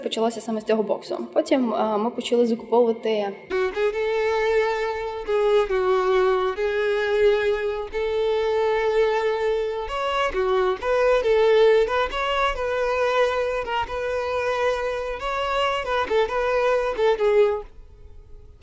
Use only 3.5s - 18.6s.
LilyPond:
\new Staff \with { instrumentName = "violin" } { \time 4/4 \tempo 4 = 136 fis'8 gis'8 a'2. | gis'4 fis'2 gis'4~ | gis'2 a'2~ | a'2~ a'8 cis''4 fis'8~ |
fis'8 b'4 a'4. b'8 cis''8~ | cis''8 b'2~ b'8 ais'8 b'8~ | b'2~ b'8 cis''4. | b'8 a'8 b'4. a'8 gis'4 | }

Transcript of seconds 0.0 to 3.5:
почалося саме з цього боксу. Потім ми почали закуповувати